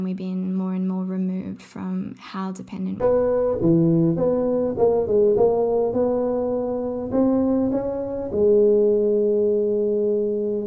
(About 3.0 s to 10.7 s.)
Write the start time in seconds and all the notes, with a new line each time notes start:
3.00 B3
3.61 E3
4.16 B3
4.77 A#3
5.07 G#3
5.37 A#3
5.93 B3
7.11 C4
7.71 C#4
8.32 G#3